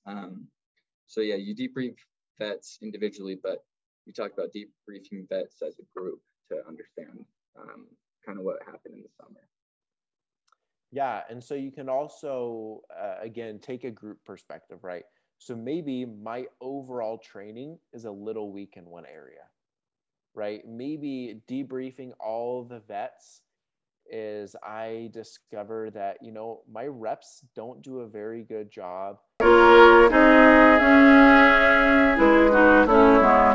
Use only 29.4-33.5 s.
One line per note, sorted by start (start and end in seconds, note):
29.40 30.10 A#3
29.40 30.09 F4
29.40 30.09 A#4
29.40 30.09 C#5
30.09 30.79 C4
30.09 30.78 D#4
30.09 32.51 G#4
30.09 30.79 D#5
30.79 32.17 C#4
30.79 32.15 C#4
30.79 32.17 E5
32.15 32.85 G#3
32.15 32.50 E4
32.15 32.86 B4
32.51 32.86 D#4
32.51 32.86 F#4
32.85 33.20 A3
32.85 33.20 C#4
32.85 33.55 E4
32.85 33.55 C#5
33.20 33.55 G#3
33.20 33.55 B3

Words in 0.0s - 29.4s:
Um, so yeah, you debrief vets individually, but you talked about debriefing vets as a group to understand um, kind of what happened in the summer. Yeah, and so you can also uh, again take a group perspective, right? So maybe my overall training is a little weak in one area, right? Maybe debriefing all the vets is I discover that, you know, my reps don't do a very good job